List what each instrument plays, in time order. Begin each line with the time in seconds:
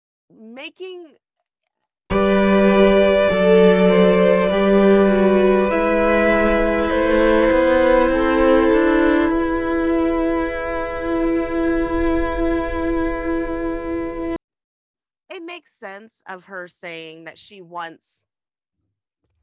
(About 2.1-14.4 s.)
2.10 cello G3, viola G4, violin B4 D5
3.30 cello F#3, viola A4, violin A4
3.88 violin C5
4.49 cello G3, viola G4, violin B4
5.08 viola F#4
5.70 cello G#3, viola E4, violin E5
6.90 cello A3, violin C5
7.51 cello B3
8.10 cello C4, violin A4
8.72 cello D4
9.29 cello E4, violin G#4 B4